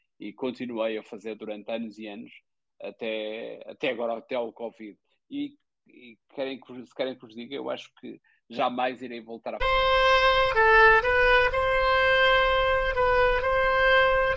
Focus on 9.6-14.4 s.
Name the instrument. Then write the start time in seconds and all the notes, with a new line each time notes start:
oboe
9.60 C5
10.54 A4
11.02 B4
11.52 C5
12.95 B4
13.42 C5